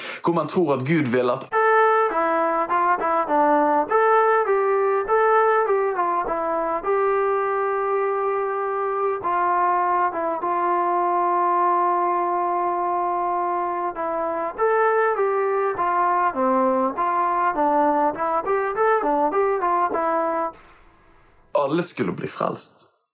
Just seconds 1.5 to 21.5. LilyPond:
\new Staff \with { instrumentName = "trombone" } { \time 4/4 \tempo 4 = 101 a'4 e'4 f'8 e'8 d'4 | a'4 g'4 a'4 g'8 f'8 | e'4 g'2.~ | g'4 f'4. e'8 f'4~ |
f'1~ | f'4 e'4 a'4 g'4 | f'4 c'4 f'4 d'4 | e'8 g'8 a'8 d'8 g'8 f'8 e'4 | }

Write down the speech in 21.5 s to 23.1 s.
alle skulle bli frelst